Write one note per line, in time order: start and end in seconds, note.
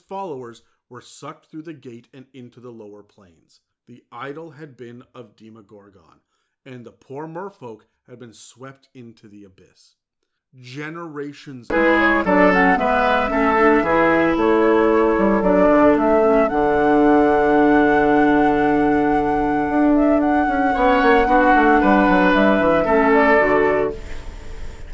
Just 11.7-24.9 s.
11.70 12.24 G#3
11.70 12.24 E4
11.70 12.23 G#4
11.70 11.97 B4
11.98 12.25 C#5
12.24 12.77 F#3
12.24 12.51 D4
12.24 12.78 A4
12.24 12.52 D5
12.51 12.75 C#4
12.51 12.78 F#5
12.75 13.30 G#3
12.75 13.27 B3
12.75 13.30 B4
12.75 14.37 E5
13.27 13.82 A3
13.27 13.54 C#4
13.27 13.83 A4
13.58 13.84 D4
13.82 14.35 E3
13.82 15.42 E4
13.82 14.36 G#4
14.36 15.16 A3
14.36 20.73 A4
14.36 15.42 C#5
15.18 15.42 G3
15.42 15.68 F#3
15.42 16.21 D4
15.42 15.95 D5
15.70 15.95 D3
15.95 16.48 A3
15.95 16.48 E5
16.21 16.47 C#4
16.48 19.68 D3
16.48 20.71 D4
16.48 19.94 F#5
19.68 20.47 D4
19.94 20.19 E5
20.19 22.32 F#5
20.47 20.74 C#4
20.71 21.01 B3
20.71 21.24 C#4
20.71 21.27 C#5
21.01 21.26 A#3
21.26 21.53 B3
21.26 22.85 D4
21.26 21.80 F#4
21.55 21.81 A3
21.80 22.07 G3
21.80 22.84 B4
22.07 22.34 F#3
22.32 22.59 G3
22.32 23.12 E5
22.59 22.85 E3
22.84 23.38 A3
22.84 23.37 C#4
22.84 23.90 A4
23.13 23.92 D5
23.37 23.93 D3
23.37 23.90 F#4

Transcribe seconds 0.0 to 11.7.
followers were sucked through the gate and into the lower planes. The idol had been of Demogorgon, and the poor merfolk had been swept into the abyss. Generations